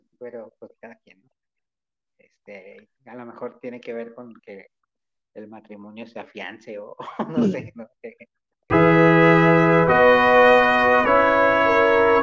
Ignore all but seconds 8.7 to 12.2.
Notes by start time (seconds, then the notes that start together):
8.70 E3 G#4 B4 E5
9.87 B3 F#4 D#5
11.05 C#4 E4 C#5
11.65 A#4